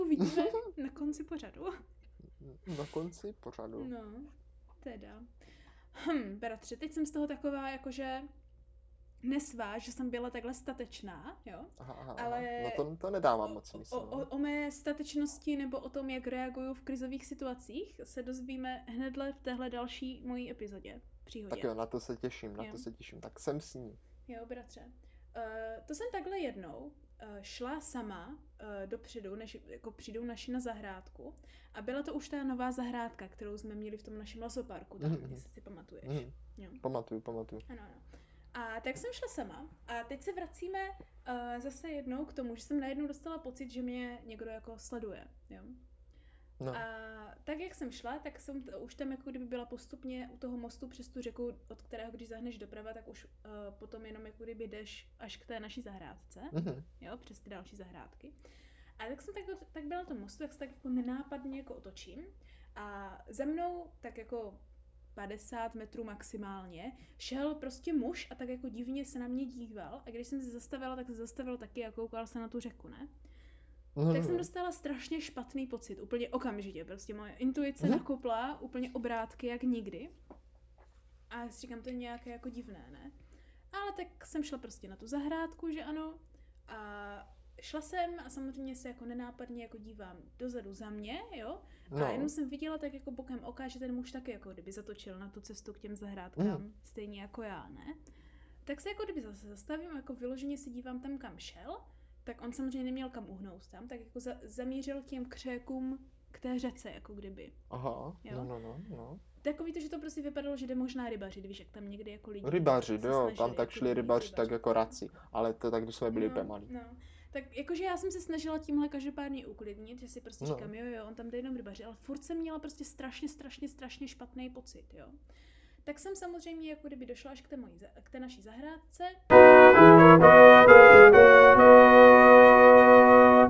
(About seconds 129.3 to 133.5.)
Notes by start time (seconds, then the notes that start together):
129.30 B3 D#4 F#4 B4
129.74 E3 E4 G#4
129.97 A#4 C#5
130.19 B3 F#4 B4 D#5
130.67 A#3 G#4 F5
130.92 G#3
131.12 A#3 F#4 C#5 F#5
131.55 B3 B4 D#5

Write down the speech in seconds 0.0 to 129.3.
uvidíme na konci pořadu. Na konci pořadu. No, teda. Hm, bratře, teď jsem z toho taková, jakože nesvá, že jsem byla takhle statečná, jo? Aha, aha, Ale- No to, to nedává moc smysl. o, o, no. o mé statečnosti nebo o tom, jak reaguju v krizových situacích, se dozvíme hnedle v téhle další mojí epizodě. Příhodě. Tak jo, na to se těším, na Jo. to se těším. Tak jsem s ní. Jo, bratře. Uh, to jsem takhle jednou šla sama uh, dopředu, než jako přijdou naši na zahrádku. A byla to už ta nová zahrádka, kterou jsme měli v tom našem lesoparku, tam, Mhm. jestli si pamatuješ. Mhm. Jo. Pamatuju, pamatuju. Ano, ano. A tak jsem šla sama a teď se vracíme uh, zase jednou k tomu, že jsem najednou dostala pocit, že mě někdo jako sleduje, jo. No. A tak, jak jsem šla, tak jsem t- už tam jako kdyby byla postupně u toho mostu přes tu řeku, od kterého když zahneš doprava, tak už uh, potom jenom jako kdyby jdeš až k té naší zahrádce, Mhm. jo, přes ty další zahrádky. A tak jsem tak, tak byla na tom mostu, tak se tak jako nenápadně jako otočím a za mnou tak jako 50 metrů maximálně, šel prostě muž a tak jako divně se na mě díval a když jsem se zastavila, tak se zastavil taky a koukal se na tu řeku, ne? Mhm. Tak jsem dostala strašně špatný pocit, úplně okamžitě, prostě moje intuice Mhm. nakopla úplně obrátky jak nikdy. A já si říkám, to je nějaké jako divné, ne? Ale tak jsem šla prostě na tu zahrádku, že ano. A šla jsem a samozřejmě se jako nenápadně jako dívám dozadu za mě, jo. A No. jenom jsem viděla tak jako bokem oka, že ten muž taky jako kdyby zatočil na tu cestu k těm zahrádkám, Mhm. stejně jako já, ne? Tak se jako kdyby zase zastavím, jako vyloženě se dívám tam, kam šel, tak on samozřejmě neměl kam uhnout tam, tak jako za, zamířil k těm křékům k té řece, jako kdyby. Aha, Jo. no, no, no, no. Takový to, že to prostě vypadalo, že jde možná rybařit, víš, jak tam někdy jako lidi. Rybaři, se jo, snažili tam tak jako šli být rybaři tak jako raci, ale to tak, když jsme byli úplně malí. No, tak jakože já jsem se snažila tímhle každopádně uklidnit, že si prostě No. říkám, jo, jo, on tam jde jenom rybaři, ale furt jsem měla prostě strašně, strašně, strašně špatný pocit, jo. Tak jsem samozřejmě jako kdyby došla až k té, mojí, k té naší zahrádce